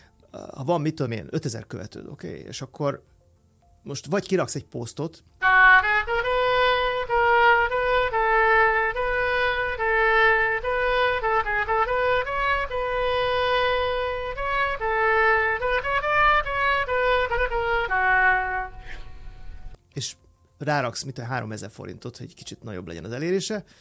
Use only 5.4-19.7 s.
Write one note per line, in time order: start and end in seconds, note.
5.41 5.82 F#4
5.82 6.03 G#4
6.07 6.23 A#4
6.23 7.06 B4
7.08 7.69 A#4
7.69 8.11 B4
8.11 8.94 A4
8.94 9.77 B4
9.77 10.61 A4
10.63 11.22 B4
11.22 11.43 A4
11.45 11.65 G#4
11.67 11.86 A4
11.86 12.25 B4
12.25 12.67 C#5
12.70 14.36 B4
14.36 14.77 C#5
14.80 15.60 A4
15.60 15.81 B4
15.83 16.01 C#5
16.01 16.43 D5
16.44 16.86 C#5
16.87 17.28 B4
17.30 17.37 A#4
17.37 17.47 B4
17.50 17.88 A#4
17.88 18.72 F#4